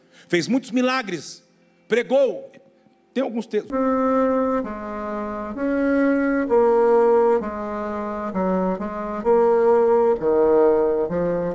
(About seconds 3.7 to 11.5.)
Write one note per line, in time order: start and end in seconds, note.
3.70 4.62 C4
4.63 5.54 G#3
5.54 6.47 C#4
6.48 7.40 A#3
7.40 8.32 G#3
8.33 8.79 F#3
8.79 9.23 G#3
9.23 10.15 A#3
10.19 11.08 D#3
11.08 11.54 F3